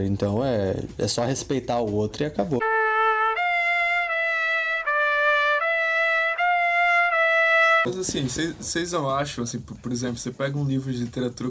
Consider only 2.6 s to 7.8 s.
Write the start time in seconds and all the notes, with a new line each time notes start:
2.60 A4
3.35 F5
4.09 E5
4.85 D5
5.60 E5
6.37 F5
7.11 E5